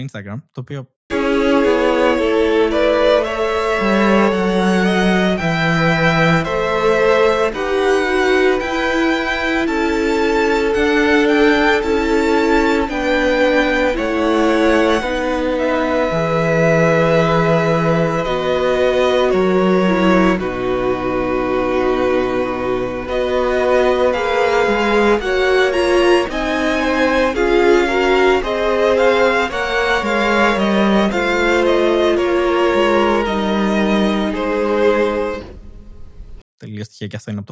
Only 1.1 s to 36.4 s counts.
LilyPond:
<<
  \new Staff \with { instrumentName = "violin" } { \time 4/4 \tempo 4 = 56 cis''4. d''8 e''4 fis''4 | g''4 e''4 fis''4 g''4 | a''4 fis''8 g''8 a''4 g''4 | fis''4. e''2~ e''8 |
dis''4 cis''4 b'2~ | b'8 dis''4 f''4 fis''8 ais''8 gis''8~ | gis''8 f''4 dis''8 f''8 fis''8 f''8 dis''8 | f''8 dis''8 cis''4 dis''4 c''4 | }
  \new Staff \with { instrumentName = "violin" } { \time 4/4 gis'4 a'8 b'8 cis''4. dis''8 | e''4 c''4 b'2 | a'2. b'4 | cis''4 b'2.~ |
b'4 ais'4 fis'2~ | fis'8 b'2 cis''4 dis''8 | c''8 gis'8 ais'8 c''4 cis''4. | c''4 ais'2 gis'4 | }
  \new Staff \with { instrumentName = "viola" } { \time 4/4 e'2 a'2 | b'4 a'4 g'8 fis'8 e'4~ | e'4 d'4 e'4 d'4 | e'4 dis'4 gis'2 |
fis'4. e'8 dis'2~ | dis'8 fis'4 gis'4 fis'8 f'8 dis'8~ | dis'8 f'8 fis'8 gis'4 ais'4. | f'2 dis'2 | }
  \new Staff \with { instrumentName = "cello" } { \time 4/4 cis'8 b8 a4. g8 fis4 | e4 a4 dis'4 e'4 | cis'4 d'4 cis'4 b4 | a4 b4 e2 |
b4 fis4 b,2~ | b,8 b4 ais8 gis8 ais4 c'8~ | c'8 cis'4 c'4 ais8 gis8 g8 | a4 ais8 gis8 g4 gis4 | }
>>